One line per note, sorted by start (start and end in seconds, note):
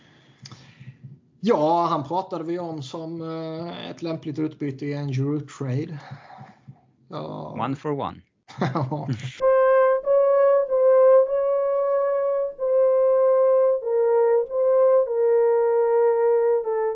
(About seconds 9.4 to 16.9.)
9.40 10.02 C5
10.03 10.66 C#5
10.68 11.26 C5
11.26 12.53 C#5
12.58 13.82 C5
13.82 14.45 A#4
14.49 15.06 C5
15.06 16.64 A#4
16.64 16.95 A4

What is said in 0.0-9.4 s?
Ja, han pratade vi om som eh, ett lämpligt utbyte i en Euro-trade. Ja. One for one.